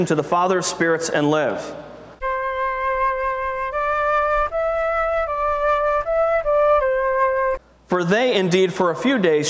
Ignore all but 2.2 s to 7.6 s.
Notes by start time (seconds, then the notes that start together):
2.21 C5
3.72 D5
4.50 E5
5.26 D5
6.04 E5
6.44 D5
6.79 C5